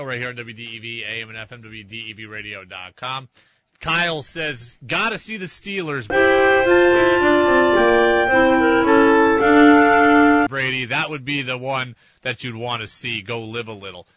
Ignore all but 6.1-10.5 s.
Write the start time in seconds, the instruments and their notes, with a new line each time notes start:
6.10 double bass E4, clarinet G4 C5 G5
6.64 clarinet F4 A5, double bass F4
6.95 double bass E4
7.20 double bass D4, clarinet D5
7.46 double bass C4
7.75 double bass A#3, clarinet G5
8.27 double bass C4, clarinet E4 C5
8.59 clarinet A#4
8.83 double bass C#4, clarinet A4 A5
9.40 double bass D4, clarinet D4 F5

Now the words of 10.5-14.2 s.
Brady. That would be the one that you'd want to see. Go live a little.